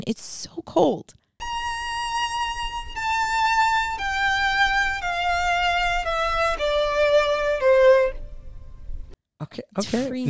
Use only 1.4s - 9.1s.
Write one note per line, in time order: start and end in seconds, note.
1.40 2.95 A#5
2.95 3.98 A5
3.98 5.01 G5
5.01 6.05 F5
6.05 6.56 E5
6.58 7.60 D5
7.60 8.11 C5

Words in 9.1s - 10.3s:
Okay, It's okay. freezing.